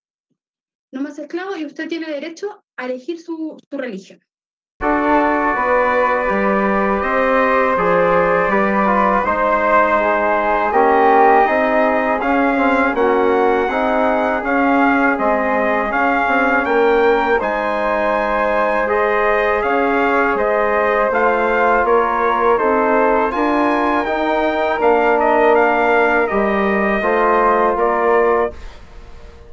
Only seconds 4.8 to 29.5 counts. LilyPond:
<<
  \new Staff \with { instrumentName = "trumpet" } { \time 4/4 \tempo 4 = 81 d''2. dis''4 | d''2 c''2 | dis''2 f''4 fis''4~ | fis''4 f''4 dis''4 f''4 |
g''4 gis''2 dis''4 | f''4 dis''4 f''4 cis''4 | c''4 gis''4 g''4 f''8 dis''8 | f''4 dis''2 d''4 | }
  \new Staff \with { instrumentName = "flute" } { \time 4/4 a'4 b'2 c''4~ | c''4 b'4 c''4 gis'4 | g'4 gis'2 fis'4 | gis'1 |
ais'4 c''2. | cis''4 c''2 ais'4 | a'4 ais'2.~ | ais'2 c''4 ais'4 | }
  \new Staff \with { instrumentName = "trombone" } { \time 4/4 fis'2 g'2 | gis'4 g'8 f'8 dis'2 | cis'4 dis'4 cis'8 c'8 cis'4 | dis'4 cis'4 c'4 cis'4~ |
cis'4 dis'2 gis'4~ | gis'2 f'2 | dis'4 f'4 dis'4 d'4~ | d'4 g'4 f'2 | }
  \new Staff \with { instrumentName = "bassoon" } { \time 4/4 d'4 b4 g4 c'4 | f4 g4 gis2 | ais4 c'4 cis'4 ais4 | c'4 cis'4 gis4 cis'8 c'8 |
ais4 gis2. | cis'4 gis4 a4 ais4 | c'4 d'4 dis'4 ais4~ | ais4 g4 a4 ais4 | }
>>